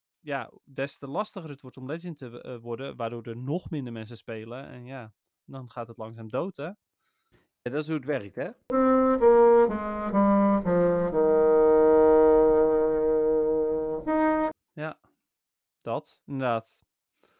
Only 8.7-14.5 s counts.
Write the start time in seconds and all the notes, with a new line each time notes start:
8.70 C4
9.20 A#3
9.68 G#3
10.12 G3
10.64 F3
11.11 D#3
14.05 D#4